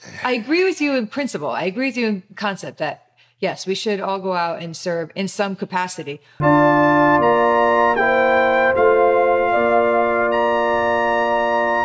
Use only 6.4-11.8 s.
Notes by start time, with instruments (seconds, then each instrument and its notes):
6.40 tuba D4, trombone F4, horn D5, trumpet A5
7.18 tuba A#3, trumpet A#5
7.96 trombone E4, horn C5, trumpet G5
8.75 tuba A3, trombone F4, trumpet F5
9.51 tuba A#3, horn D5
10.31 trumpet A#5